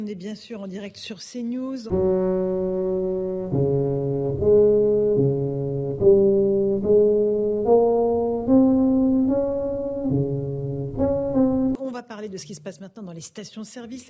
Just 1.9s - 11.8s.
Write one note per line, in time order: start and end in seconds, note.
1.90 3.52 F#3
3.52 4.34 C#3
4.40 5.16 G#3
5.16 5.98 C#3
6.00 6.82 G3
6.83 7.65 G#3
7.65 8.47 A#3
8.47 9.27 C4
9.27 10.10 C#4
10.10 10.92 C#3
10.97 11.33 C#4
11.33 11.74 C4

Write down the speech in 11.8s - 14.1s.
On va parler de ce qui se passe maintenant dans les stations-service.